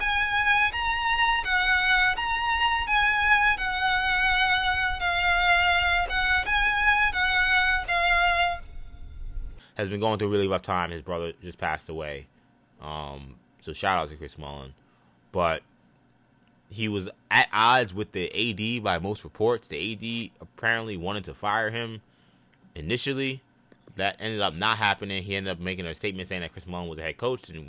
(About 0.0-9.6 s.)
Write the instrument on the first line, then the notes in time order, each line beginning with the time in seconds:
violin
0.00 G#5
0.72 A#5
1.44 F#5
2.16 A#5
2.86 G#5
3.57 F#5
5.00 F5
6.09 F#5
6.45 G#5
7.12 F#5
7.87 F5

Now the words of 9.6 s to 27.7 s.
has been going through a really rough time. His brother just passed away, um, so shout out to Chris Mullin. But he was at odds with the AD by most reports. The AD apparently wanted to fire him initially. That ended up not happening. He ended up making a statement saying that Chris Mullin was a head coach, and